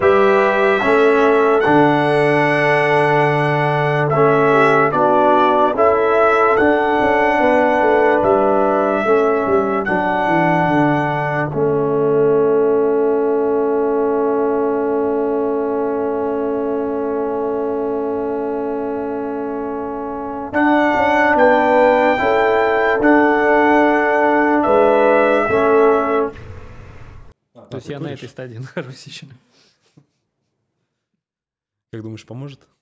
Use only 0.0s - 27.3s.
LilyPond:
<<
  \new Staff \with { instrumentName = "trumpet" } { \time 4/4 \tempo 4 = 73 e''2 fis''2~ | fis''4 e''4 d''4 e''4 | fis''2 e''2 | fis''2 e''2~ |
e''1~ | e''1~ | e''4 fis''4 g''2 | fis''2 e''2 | }
  \new Staff \with { instrumentName = "horn" } { \time 4/4 b'4 a'2.~ | a'4. g'8 fis'4 a'4~ | a'4 b'2 a'4~ | a'1~ |
a'1~ | a'1~ | a'2 b'4 a'4~ | a'2 b'4 a'4 | }
  \new Staff \with { instrumentName = "trombone" } { \time 4/4 g'4 cis'4 d'2~ | d'4 cis'4 d'4 e'4 | d'2. cis'4 | d'2 cis'2~ |
cis'1~ | cis'1~ | cis'4 d'2 e'4 | d'2. cis'4 | }
  \new Staff \with { instrumentName = "tuba" } { \time 4/4 g4 a4 d2~ | d4 a4 b4 cis'4 | d'8 cis'8 b8 a8 g4 a8 g8 | fis8 e8 d4 a2~ |
a1~ | a1~ | a4 d'8 cis'8 b4 cis'4 | d'2 gis4 a4 | }
>>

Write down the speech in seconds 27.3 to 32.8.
А, то да, есть я куришь? на этой стадии нахожусь еще. Как думаешь, поможет?